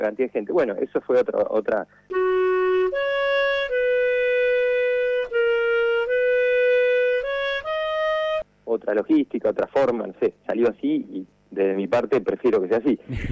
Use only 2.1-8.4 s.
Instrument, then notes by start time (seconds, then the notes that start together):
clarinet
2.10 F#4
2.91 C#5
3.69 B4
5.30 A#4
6.07 B4
7.23 C#5
7.63 D#5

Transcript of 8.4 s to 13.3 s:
otra logística, otra forma, no sé, salió así y de mi parte prefiero que sea así.